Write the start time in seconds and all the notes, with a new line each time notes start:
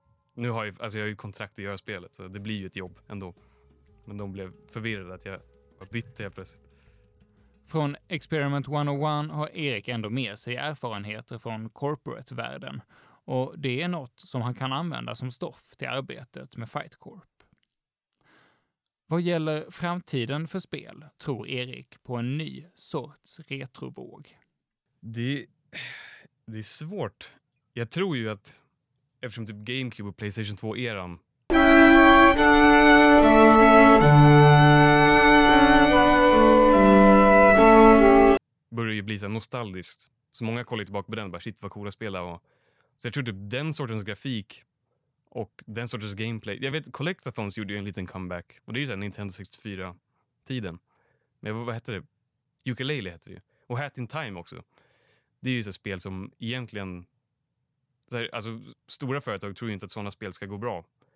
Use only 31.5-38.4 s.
31.50 C#4 E4 E5 G5
31.92 C#5
32.32 D4 A4 F#5
33.21 A3 E5
33.58 C#4
34.00 D3 D4 F#5
35.04 D4
35.48 C#4
35.89 B3 B4
36.31 A3
36.71 G3 E5
37.55 A3 C#4 A4
37.96 G4